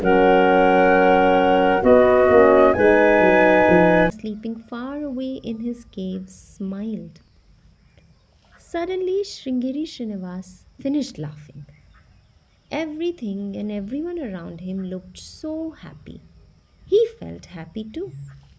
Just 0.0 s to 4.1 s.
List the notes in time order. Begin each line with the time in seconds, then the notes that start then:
0.00 F#3 C#4 A#4 F#5
1.82 B3 F#4 D#5
2.28 A#3 C#4
2.73 G#3 D#4 B4 G#5
3.20 F#3
3.68 F3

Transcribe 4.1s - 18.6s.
sleeping far away in his cave smiled. Suddenly, Sringeri Srinivas finished laughing. Everything and everyone around him looked so happy. He felt happy too.